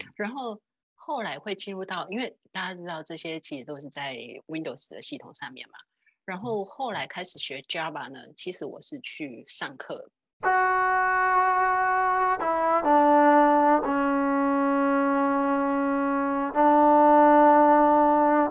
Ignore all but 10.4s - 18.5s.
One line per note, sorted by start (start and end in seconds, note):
10.44 12.40 F#4
12.40 12.84 E4
12.84 13.82 D4
13.84 16.54 C#4
16.54 18.50 D4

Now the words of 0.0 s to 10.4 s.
然后 后来会进入到，因为大家知道这些其实都是在 Windows 的系统上面嘛，然后后来开始学 Java 呢，其实我是去上课，